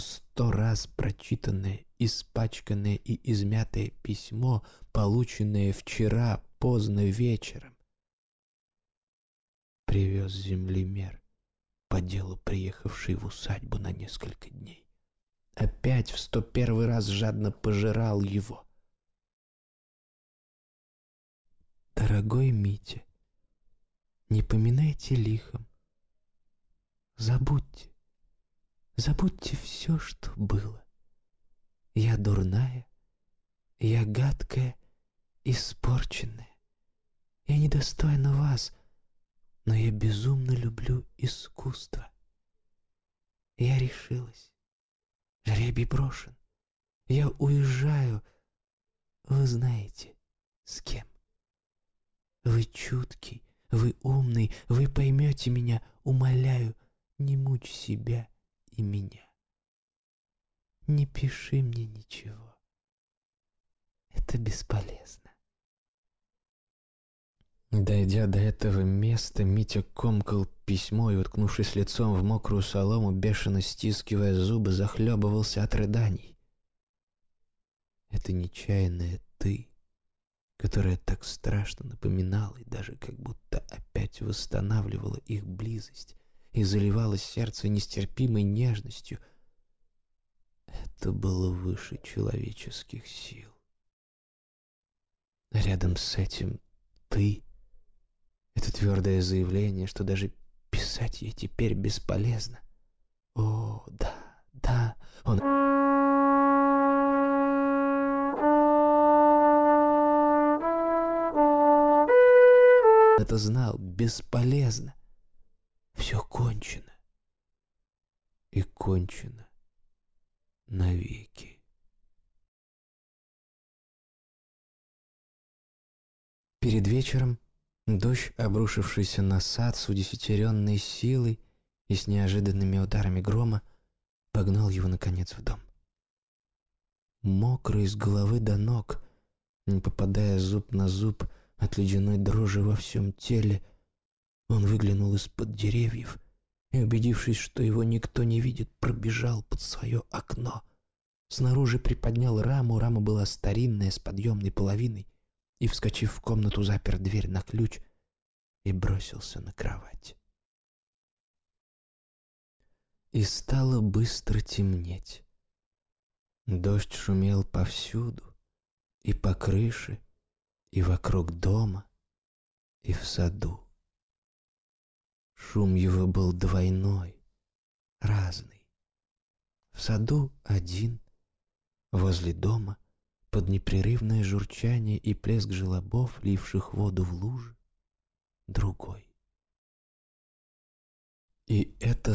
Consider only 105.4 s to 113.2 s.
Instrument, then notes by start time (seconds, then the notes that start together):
trombone
105.40 C#4
108.39 D4
110.60 E4
111.33 D4
112.08 B4
112.82 A4